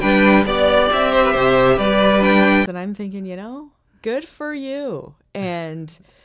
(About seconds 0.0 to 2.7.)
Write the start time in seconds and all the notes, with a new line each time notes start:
0.00 G3 D4 B4 G5
0.45 B3 G4 D5
0.92 C4 E5
1.12 C5
1.23 B4
1.32 C3 C5
1.76 G3 B4 D5
2.20 D4 G5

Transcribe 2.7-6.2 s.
And I'm thinking, you know, good for you. And